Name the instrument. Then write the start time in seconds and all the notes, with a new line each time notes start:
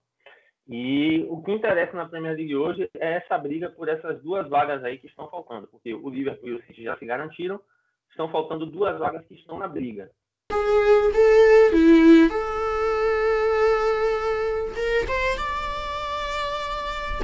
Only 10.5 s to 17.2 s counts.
viola
10.50 G#4
11.13 A4
11.72 E4
12.29 A4
14.76 A#4
15.08 C5
15.37 D5